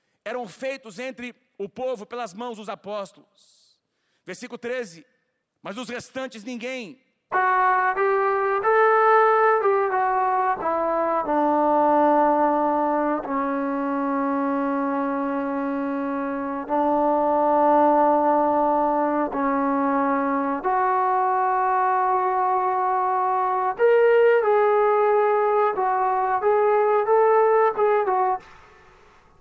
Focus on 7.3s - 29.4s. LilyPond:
\new Staff \with { instrumentName = "trombone" } { \time 4/4 \tempo 4 = 91 fis'4 g'4 a'4. g'8 | fis'4 e'4 d'2~ | d'4 cis'2.~ | cis'2~ cis'16 d'4.~ d'16~ |
d'2~ d'16 cis'4.~ cis'16~ | cis'16 fis'2.~ fis'8.~ | fis'4 ais'4 gis'2 | fis'4 gis'4 a'4 gis'8 fis'8 | }